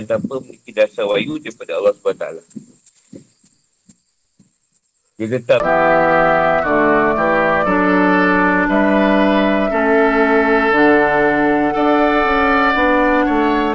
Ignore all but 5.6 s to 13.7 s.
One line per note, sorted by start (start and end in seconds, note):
5.60 6.62 E3
5.60 6.66 B3
5.60 6.62 G4
5.60 6.64 E5
6.62 7.14 D3
6.62 7.66 A3
6.62 7.13 F#4
6.62 8.68 D5
7.16 7.65 E3
7.16 7.64 G4
7.64 8.67 F#3
7.64 9.70 D4
7.64 8.66 A4
8.68 9.70 G3
8.68 9.70 B4
8.68 10.72 E5
9.70 10.70 A3
9.70 10.72 C#4
9.70 11.73 A4
10.70 11.72 D3
10.70 11.71 D4
10.70 13.74 F#5
11.71 12.24 D4
11.71 12.72 A4
11.71 13.25 D5
12.24 12.74 C#4
12.74 13.25 B3
12.74 13.74 D4
13.25 13.74 A3
13.25 13.74 C#5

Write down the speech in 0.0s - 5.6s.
tanpa memiliki dasar wayu daripada Allah SWT. Dia tetap